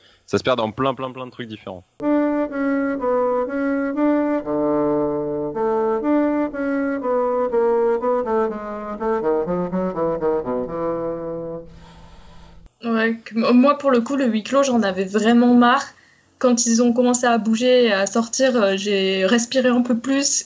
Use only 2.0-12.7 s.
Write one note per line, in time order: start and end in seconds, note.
2.00 2.49 D4
2.49 2.98 C#4
2.98 3.46 B3
3.46 3.94 C#4
3.94 4.43 D4
4.43 5.53 D3
5.53 6.01 A3
6.01 6.50 D4
6.52 7.00 C#4
7.00 7.49 B3
7.50 7.99 A#3
7.99 8.24 B3
8.24 8.48 A3
8.48 8.97 G#3
8.99 9.21 A3
9.21 9.45 D#3
9.45 9.69 F3
9.71 9.93 F#3
9.93 10.17 E3
10.19 10.42 D#3
10.42 10.66 B2
10.66 11.64 E3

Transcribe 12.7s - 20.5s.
Ouais, moi pour le coup, le huis clos, j'en avais vraiment marre. Quand ils ont commencé à bouger et à sortir, euh, j'ai respiré un peu plus